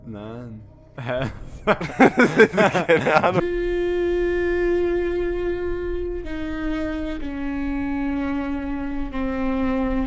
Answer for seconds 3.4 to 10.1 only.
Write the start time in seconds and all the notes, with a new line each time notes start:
3.40 F4
6.24 D#4
7.21 C#4
9.11 C4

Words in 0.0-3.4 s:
Nein. Keine Ahnung.